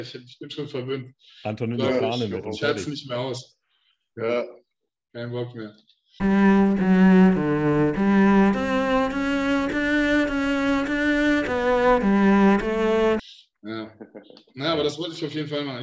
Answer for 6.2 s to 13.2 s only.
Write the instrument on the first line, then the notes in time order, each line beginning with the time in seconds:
cello
6.20 G3
6.80 F#3
7.35 D3
7.96 G3
8.54 C4
9.11 C#4
9.72 D4
10.28 C#4
10.87 D4
11.46 B3
12.01 G3
12.60 A3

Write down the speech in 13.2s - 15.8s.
Ja. Naja, aber das wollte ich auf jeden Fall machen.